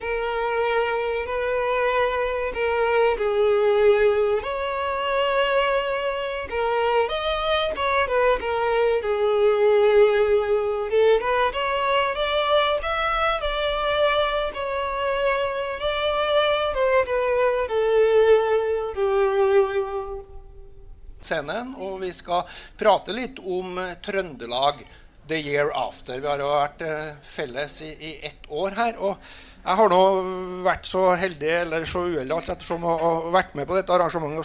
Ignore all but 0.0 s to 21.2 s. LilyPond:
\new Staff \with { instrumentName = "violin" } { \time 4/4 \tempo 4 = 95 ais'2 b'2 | ais'4 gis'2 cis''4~ | cis''2~ cis''16 ais'4 dis''8.~ | dis''16 cis''8 b'8 ais'4 gis'4.~ gis'16~ |
gis'4~ gis'16 a'8 b'8 cis''4 d''8.~ | d''16 e''4 d''4.~ d''16 cis''4~ | cis''4 d''4. c''8 b'4 | a'2 g'2 | }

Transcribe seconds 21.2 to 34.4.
scenen. Og vi skal prate litt om Trøndelag the year after. Vi har jo vært felles i, i ett år her. og jeg har nå vært så heldig eller så uheldig alt ettersom å ha vært med på dette arrangementet